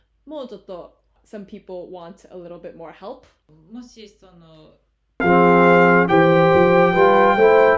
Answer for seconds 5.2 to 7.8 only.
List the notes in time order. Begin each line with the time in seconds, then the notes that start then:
5.20 F3 C4 G#4 F5
6.08 E3 G4 C5 G5
6.54 F3
6.92 G3 F4 B4
7.35 A3 E4 C5